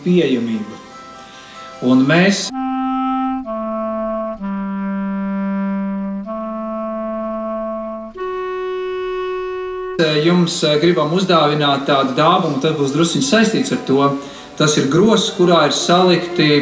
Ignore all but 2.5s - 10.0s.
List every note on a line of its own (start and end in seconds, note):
2.50 3.43 C4
3.43 4.37 A3
4.38 6.24 G3
6.24 8.12 A3
8.15 9.99 F#4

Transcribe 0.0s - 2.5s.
pieejamība. Un mēs